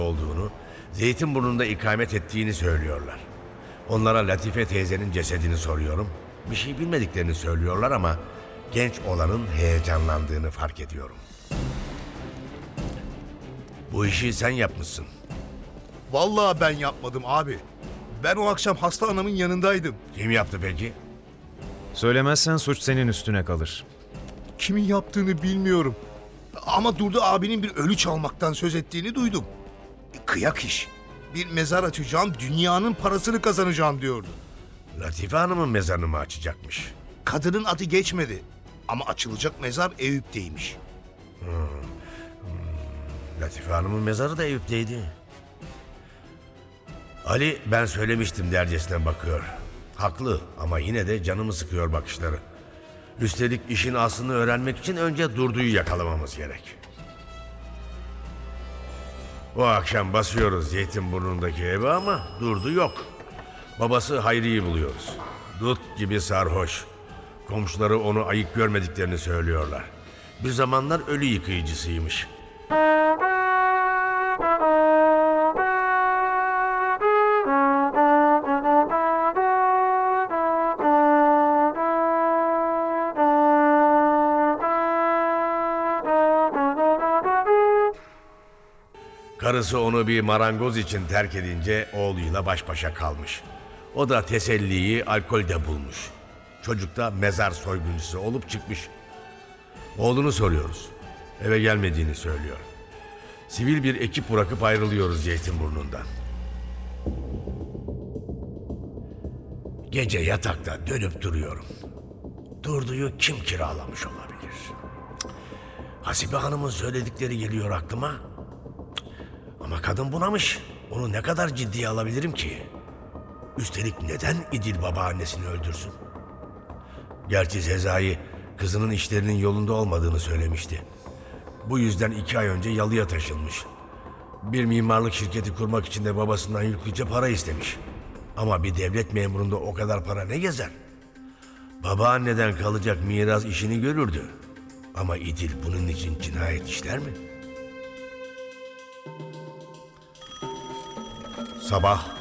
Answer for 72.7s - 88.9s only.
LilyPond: \new Staff \with { instrumentName = "trombone" } { \time 4/4 \tempo 4 = 126 dis'4 fis'2~ fis'8 e'8 | dis'2 fis'2~ | fis'4 gis'4 cis'4 d'4 | cis'8 d'8 e'4 fis'2 |
e'4 d'2 e'4~ | e'2 d'2~ | d'4 e'2. | dis'4 cis'8 dis'8 e'8 fis'8 gis'4 | }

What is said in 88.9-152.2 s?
Karısı onu bir marangoz için terk edince oğluyla baş başa kalmış. O da teselliyi alkolde bulmuş. Çocuk da mezar soyguncusu olup çıkmış. Oğlunu soruyoruz. Eve gelmediğini söylüyor. Sivil bir ekip bırakıp ayrılıyoruz Zeytinburnu'ndan. Gece yatakta dönüp duruyorum. Durduyu kim kiralamış olabilir? Hasibe Hanım'ın söyledikleri geliyor aklıma. Ama kadın bunamış. Onu ne kadar ciddiye alabilirim ki? Üstelik neden İdil babaannesini öldürsün? Gerçi Sezai kızının işlerinin yolunda olmadığını söylemişti. Bu yüzden iki ay önce yalıya taşınmış. Bir mimarlık şirketi kurmak için de babasından yüklüce para istemiş. Ama bir devlet memurunda o kadar para ne gezer? Babaanneden kalacak miras işini görürdü. Ama İdil bunun için cinayet işler mi? Sabah